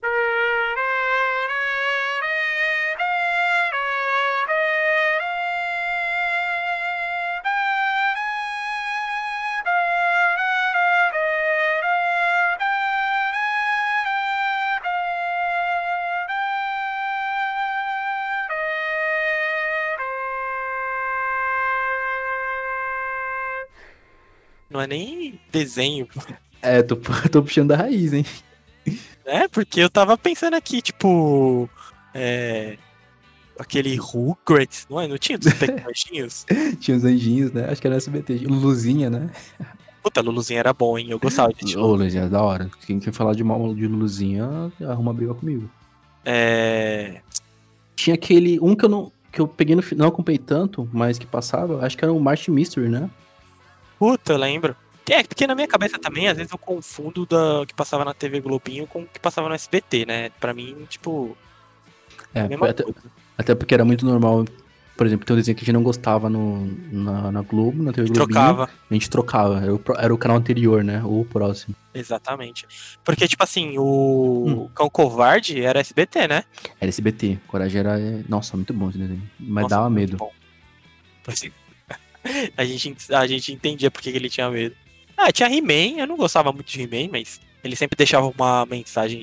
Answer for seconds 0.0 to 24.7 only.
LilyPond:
\new Staff \with { instrumentName = "trumpet" } { \time 4/4 \tempo 4 = 81 ais'4 c''4 cis''4 dis''4 | f''4 cis''4 dis''4 f''4~ | f''2 g''4 gis''4~ | gis''4 f''4 fis''8 f''8 dis''4 |
f''4 g''4 gis''4 g''4 | f''2 g''2~ | g''4 dis''2 c''4~ | c''1 | }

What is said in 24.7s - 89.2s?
Não é nem desenho. É, tô, tô puxando da raiz, hein? É, porque eu tava pensando aqui, tipo. É. Aquele Rugrats, não é? Não tinha dos tecnologinhos? Tinha os anjinhos, né? Acho que era SBT. Luluzinha, né? Puta, Luluzinha era bom, hein? Eu gostava de Ô, Luluzinha, da hora. Quem quer falar de mal de Luluzinha, arruma briga comigo. É. Tinha aquele. Um que eu não. Que eu peguei no final, não acompanhei tanto, mas que passava, acho que era o March Mystery, né? Puta, eu lembro. É, porque na minha cabeça também, às vezes eu confundo da que passava na TV Globinho com o que passava no SBT, né? Pra mim, tipo, É, mesma até, até porque era muito normal, por exemplo, ter um desenho que a gente não gostava no, na, na Globo, na TV Globinho. trocava. A gente trocava, era o, era o canal anterior, né? Ou o próximo. Exatamente. Porque, tipo assim, o Hum. Cão Covarde era SBT, né? Era SBT. Coragem era. é, Nossa, muito bom esse desenho. Mas Nossa, dava medo. bom. É. A gente, a gente entendia porque que ele tinha medo. Ah, tinha He-Man, eu não gostava muito de He-Man, mas ele sempre deixava uma mensagem